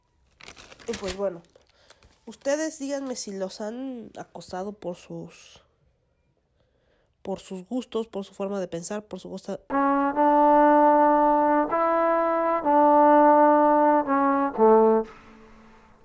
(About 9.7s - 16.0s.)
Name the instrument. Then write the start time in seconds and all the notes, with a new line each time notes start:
trombone
9.70 C#4
10.14 D4
11.70 E4
12.63 D4
14.05 C#4
14.57 A3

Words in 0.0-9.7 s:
y pues bueno, Ustedes díganme si los han acosado por sus por sus gustos, por su forma de pensar, por su